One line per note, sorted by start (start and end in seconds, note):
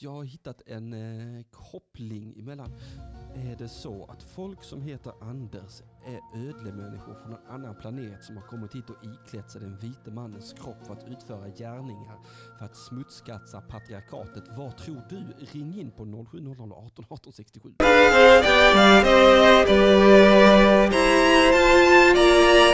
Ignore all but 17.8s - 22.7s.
17.80 18.11 D4
17.80 18.43 G#4
17.80 18.11 B4
17.80 18.43 F5
18.11 18.42 C4
18.11 18.41 C5
18.41 18.73 B3
18.41 21.52 G4
18.41 19.03 D5
18.41 18.74 G5
18.73 19.02 G3
18.73 19.03 F5
19.02 19.64 C4
19.02 19.65 C5
19.02 19.65 D#5
19.65 20.91 G3
19.65 20.89 B4
19.65 20.90 D5
20.90 21.54 E4
20.90 22.14 C5
20.90 21.52 A#5
21.52 22.16 F4
21.52 22.74 F4
21.52 22.13 A5
22.14 22.74 A#3
22.14 22.74 D5
22.14 22.74 A#5